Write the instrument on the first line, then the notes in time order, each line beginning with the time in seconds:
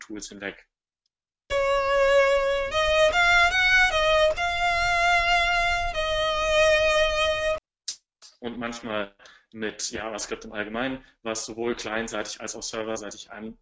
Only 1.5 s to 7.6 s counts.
violin
1.50 C#5
2.71 D#5
3.12 F5
3.51 F#5
3.90 D#5
4.36 F5
5.93 D#5